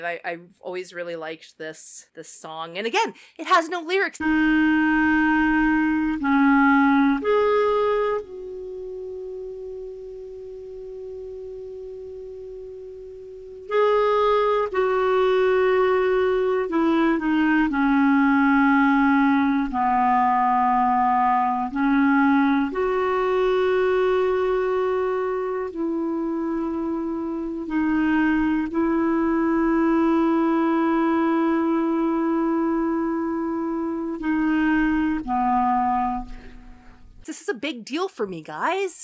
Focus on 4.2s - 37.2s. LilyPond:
\new Staff \with { instrumentName = "clarinet" } { \time 4/4 \tempo 4 = 60 dis'2 cis'4 gis'4 | fis'1~ | fis'4. gis'4 fis'4.~ | fis'8 e'8 dis'8 cis'2 b8~ |
b4. cis'4 fis'4.~ | fis'4. e'2 dis'8~ | dis'8 e'2.~ e'8~ | e'2 dis'4 b4 | }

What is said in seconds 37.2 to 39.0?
This is a big deal for me, guys.